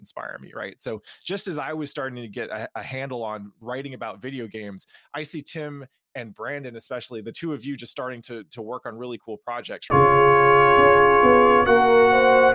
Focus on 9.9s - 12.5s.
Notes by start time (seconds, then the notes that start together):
9.90 C#3 F4 G#4 C#5
10.77 C#4
11.23 B3
11.66 A#3 F#4 A#4 F#5
12.11 C5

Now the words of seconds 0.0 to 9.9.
inspire me. Right. So just as I was starting to get a, a handle on writing about video games, I see Tim and Brandon, especially the two of you, just starting to to work on really cool projects.